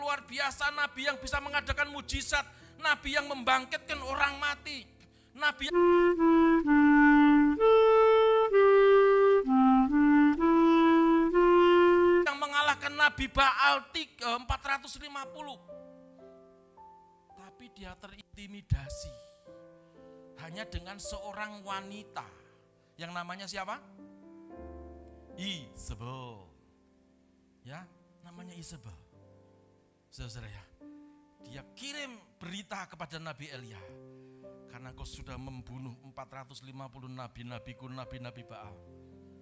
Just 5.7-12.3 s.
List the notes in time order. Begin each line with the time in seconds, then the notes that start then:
5.70 F4
6.15 E4
6.63 D4
7.57 A4
8.50 G4
9.43 C4
9.88 D4
10.37 E4
11.31 F4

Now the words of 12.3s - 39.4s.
yang mengalahkan nabi Baal 450. Tapi dia terintimidasi hanya dengan seorang wanita yang namanya siapa? Isabel. Ya, namanya Isabel. Saudara ya, dia kirim berita kepada Nabi Elia karena kau sudah membunuh 450 nabi-nabiku, nabi-nabi Baal.